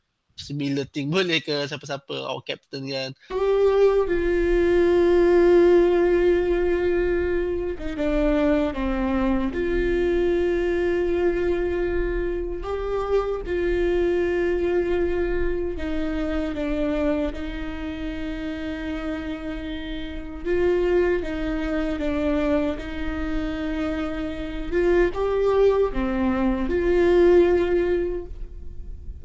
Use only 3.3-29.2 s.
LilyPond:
\new Staff \with { instrumentName = "viola" } { \time 4/4 \tempo 4 = 77 g'4 f'2.~ | f'4.~ f'16 dis'16 d'4 c'4 | f'1 | g'4 f'2. |
dis'4 d'4 dis'2~ | dis'2 f'4 dis'4 | d'4 dis'2~ dis'8 f'8 | g'4 c'4 f'2 | }